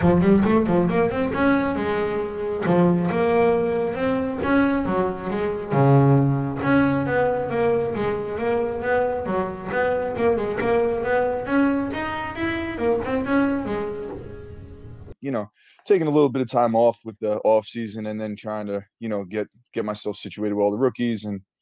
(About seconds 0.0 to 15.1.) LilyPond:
\new Staff \with { instrumentName = "double bass" } { \time 4/4 \tempo 4 = 136 f8 g8 a8 f8 ais8 c'8 cis'4 | gis2 f4 ais4~ | ais4 c'4 cis'4 fis4 | gis4 cis2 cis'4 |
b4 ais4 gis4 ais4 | b4 fis4 b4 ais8 gis8 | ais4 b4 cis'4 dis'4 | e'4 ais8 c'8 cis'4 gis4 | }